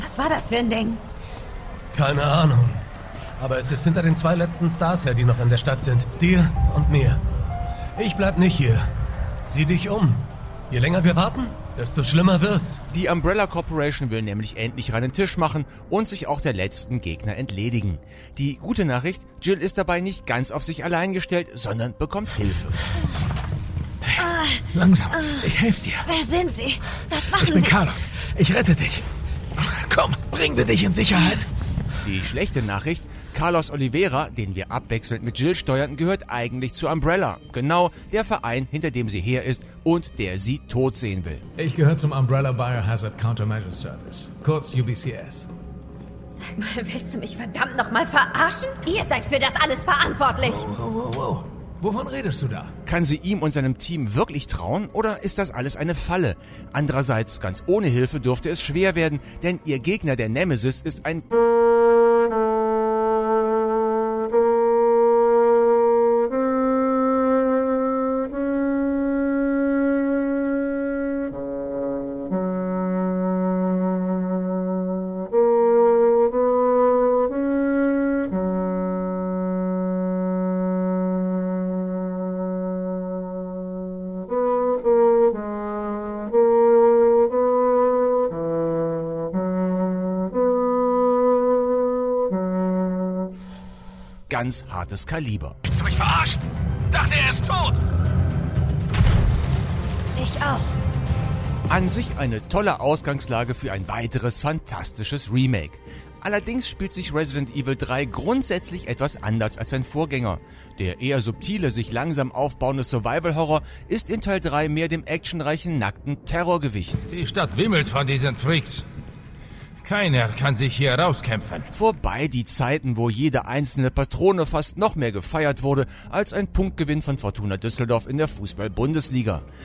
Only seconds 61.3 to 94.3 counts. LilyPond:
\new Staff \with { instrumentName = "bassoon" } { \time 4/4 \tempo 4 = 60 ais4 a2 ais4~ | ais4 c'2 cis'4~ | cis'2 cis4 fis4~ | fis2 ais4 b4 |
cis'4 fis2.~ | fis2. b8 ais8 | gis4 ais4 b4 e4 | fis4 b2 fis4 | }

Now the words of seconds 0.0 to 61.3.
Was war das für ein Ding? Keine Ahnung. Aber es ist hinter den zwei letzten Stars her, die noch in der Stadt sind. Dir und mir. Ich bleib nicht hier. Sieh dich um. Je länger wir warten, desto schlimmer wird's. Die Umbrella Corporation will nämlich endlich reinen Tisch machen und sich auch der letzten Gegner entledigen. Die gute Nachricht, Jill ist dabei nicht ganz auf sich allein gestellt, sondern bekommt Hilfe. Langsam. Ich helfe dir. Wer sind Sie? Was Ich machen bin Sie? Carlos. Ich rette dich. Komm, bring wir dich in Sicherheit. Die schlechte Nachricht, Carlos Oliveira, den wir abwechselnd mit Jill steuern, gehört eigentlich zu Umbrella. Genau der Verein, hinter dem sie her ist und der sie tot sehen will. Ich gehöre zum Umbrella Biohazard Countermeasure Service, kurz UBCS. Sag mal, willst du mich verdammt nochmal verarschen? Ihr seid für das alles verantwortlich. Wow, wow, wow. Wovon redest du da? Kann sie ihm und seinem Team wirklich trauen oder ist das alles eine Falle? Andererseits, ganz ohne Hilfe dürfte es schwer werden, denn ihr Gegner, der Nemesis, ist ein